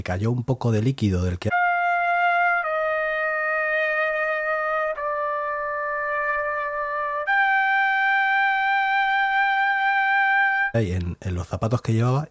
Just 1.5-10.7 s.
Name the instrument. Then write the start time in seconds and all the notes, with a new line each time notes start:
trumpet
1.50 F5
2.63 D#5
4.96 D5
7.26 G5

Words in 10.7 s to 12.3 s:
hay en, en los zapatos que llevaba